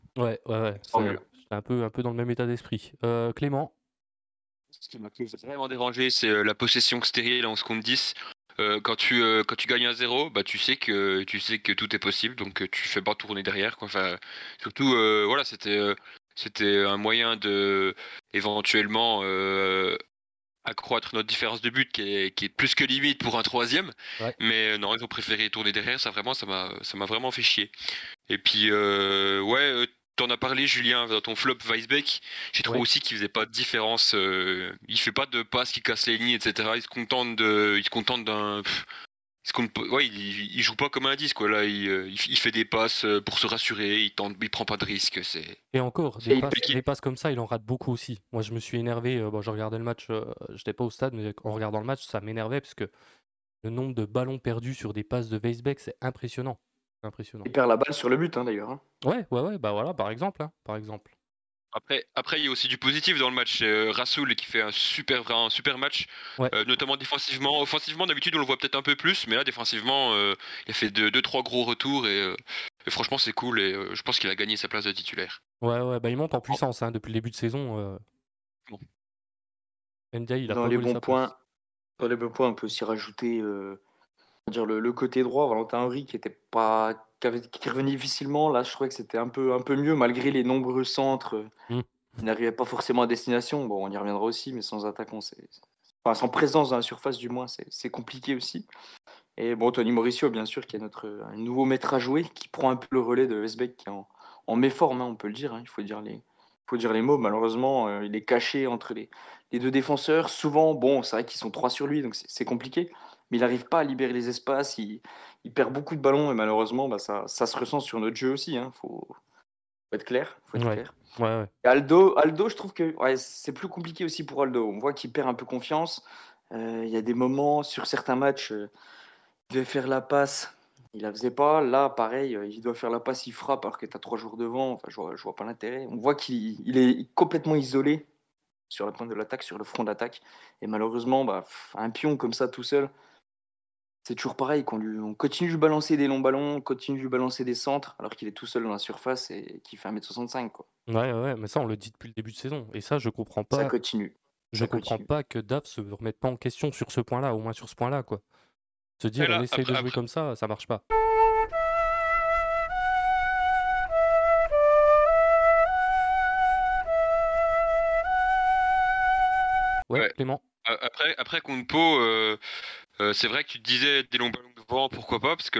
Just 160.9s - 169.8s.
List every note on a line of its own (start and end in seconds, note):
160.90 161.46 A4
161.51 162.68 E5
162.68 163.87 F#5
163.88 164.48 E5
164.50 165.05 D5
165.05 165.65 E5
165.65 166.84 F#5
166.85 168.03 E5
168.03 169.81 F#5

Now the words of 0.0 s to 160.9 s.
Ouais, ouais, ouais. C'est un peu, un peu dans le même état d'esprit. Euh, Clément? Ce qui m'a vraiment dérangé, c'est euh, la possession stérile en seconde 10. Euh, quand tu euh, quand tu gagnes un 0 bah tu sais que tu sais que tout est possible donc tu fais pas tourner derrière quoi enfin surtout voilà c'était c'était un moyen de éventuellement accroître notre différence de but qui est, qui est, plus que limite pour un troisième mais non ils ont préféré tourner derrière ça vraiment ça m'a ça m'a vraiment fait chier et puis ouais T'en as parlé, Julien, dans ton flop Weisbeck. J'ai trouvé aussi qu'il faisait pas de différence. Euh, il fait pas de passe qui casse les lignes, etc. Il se contente de, il se contente d'un. Il, ouais, il, joue pas comme un disque. Là, il, il, fait des passes euh, pour se rassurer. Il tente, il prend pas de risques. C'est. Et encore, des, passes, comme ça, il en rate beaucoup aussi. Moi, je me suis énervé. Euh, bon, je regardais le match. Je J'étais pas au stade, mais en regardant le match, ça m'énervait parce que le nombre de ballons perdus sur des passes de Weisbeck, c'est impressionnant. Impressionnant. Il perd la balle sur le but, hein, d'ailleurs. Hein. Ouais, ouais, ouais, bah voilà, par exemple. Hein, par exemple. Après, après, il y a aussi du positif dans le match. Euh, Rassoul qui fait un super, un super match, euh, notamment défensivement. Offensivement, d'habitude, on le voit peut-être un peu plus, mais là, défensivement, euh, il a fait deux, deux, trois gros retours et, franchement, c'est cool. Et je pense qu'il a gagné sa place de titulaire. Ouais, ouais, bah il monte en puissance hein, depuis le début de saison. Bon. il a dans les bons points, dans les bons points, on peut aussi rajouter dire le, côté droit, Valentin Henry qui était pas qui, revenait difficilement, là je trouvais que c'était un peu un peu mieux malgré les nombreux centres mmh. qui n'arrivaient pas forcément à destination. Bon, on y reviendra aussi, mais sans attaquant, c'est enfin, sans présence dans la surface du moins, c'est compliqué aussi. Et bon, Tony Mauricio, bien sûr, qui est notre nouveau maître à jouer, qui prend un peu le relais de Westbeck, qui est en, en méforme, hein, on peut le dire. Hein, il faut dire les, faut dire les mots. Malheureusement, euh, il est caché entre les, les deux défenseurs. Souvent, bon, c'est vrai qu'ils sont trois sur lui, donc c'est compliqué mais il n'arrive pas à libérer les espaces, il, perd beaucoup de ballons et malheureusement, bah, ça, ça, se ressent sur notre jeu aussi. Il hein. faut, être clair. Faut être clair. Aldo, Aldo, je trouve que c'est plus compliqué aussi pour Aldo. On voit qu'il perd un peu confiance. Euh, il y a des moments sur certains matchs, euh, il devait faire la passe, il la faisait pas. Là, pareil, euh, il doit faire la passe, il frappe alors que tu as trois jours devant. Enfin, je vois, vois pas l'intérêt. On voit qu'il est complètement isolé sur la pointe de l'attaque, sur le front d'attaque. Et malheureusement, bah, un pion comme ça tout seul, c'est toujours pareil, qu'on lui, on continue de balancer des longs ballons, on continue de lui balancer des centres, alors qu'il est tout seul dans la surface et qu'il fait 1m65. Quoi. Ouais, ouais, mais ça, on le dit depuis le début de saison. Et ça, je comprends pas. Ça continue. Je comprends pas que DAF se remette pas en question sur ce point-là, au moins sur ce point-là, quoi. Se dire, on essaye de jouer comme ça, ça marche pas.